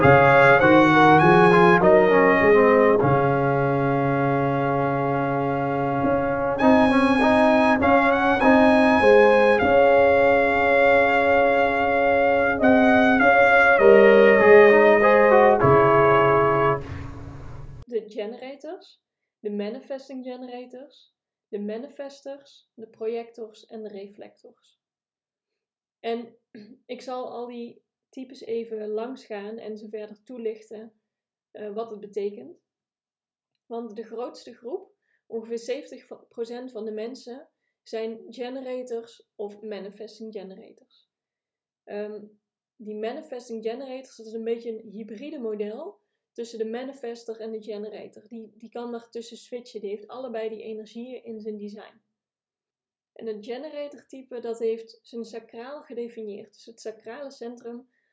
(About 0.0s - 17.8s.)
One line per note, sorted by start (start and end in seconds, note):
0.00 0.60 C#3
0.00 0.60 G#4
0.00 0.58 C#5
0.00 0.60 F5
0.58 1.20 D#3
0.58 1.51 F#4
0.58 0.88 C5
0.58 1.19 F#5
0.92 1.22 A#4
1.19 1.79 F3
1.19 1.80 G#4
1.19 1.79 G#5
1.51 1.80 F4
1.79 2.39 F#3
1.79 2.10 D#4
1.79 2.40 A#4
1.79 2.99 D#5
2.10 2.53 C#4
2.40 3.01 G#3
2.40 9.00 G#4
2.53 2.98 C4
2.99 6.02 C#3
2.99 6.60 C#4
2.99 6.58 F5
6.03 6.60 C#4
6.58 7.80 C4
6.58 6.89 D#4
6.58 7.78 G#5
6.89 7.19 C#4
7.20 7.79 D#4
7.79 8.39 C#4
7.79 8.41 C#4
7.79 8.11 F5
8.11 8.40 F#5
8.40 9.00 C4
8.40 9.03 D#4
8.40 9.59 G#5
9.00 9.60 G#3
9.00 13.79 G#4
9.00 9.60 C5
9.59 12.61 C#4
9.59 12.58 C#5
9.59 12.59 F5
12.58 13.20 C4
12.58 13.18 D#5
12.58 13.19 F#5
13.19 13.79 C#4
13.19 15.00 C#5
13.19 13.78 F5
13.78 14.39 G3
13.78 14.39 A#4
13.78 15.58 D#5
14.39 15.59 G#3
14.39 14.70 G#4
14.70 15.00 D#4
15.00 15.30 G#4
15.00 15.59 C5
15.30 15.60 F#4
15.59 16.83 C#3
15.59 16.80 E4
15.59 16.79 G#4
15.59 16.80 C#5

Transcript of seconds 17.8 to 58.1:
de generators, de manifesting generators, de manifestors, de projectors en de reflectors. En ik zal al die types even langs gaan en ze verder toelichten uh, wat het betekent. Want de grootste groep, ongeveer 70% van de mensen, zijn generators of manifesting generators. Um, die manifesting generators, dat is een beetje een hybride model tussen de manifester en de generator. Die, die kan daartussen switchen, die heeft allebei die energieën in zijn design. En het generator type, dat heeft zijn sacraal gedefinieerd. Dus het sacrale centrum,